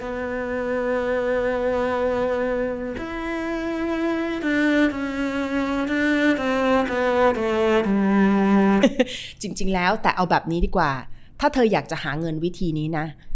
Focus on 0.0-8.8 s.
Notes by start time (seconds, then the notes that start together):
0.00 B3
2.97 E4
4.42 D4
4.90 C#4
5.87 D4
6.37 C4
6.88 B3
7.35 A3
7.84 G3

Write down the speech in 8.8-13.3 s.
จริง ๆ แล้วแต่เอาแบบนี้ดีกว่าถ้าเธออยากจะหาเงินวิธีนี้นะ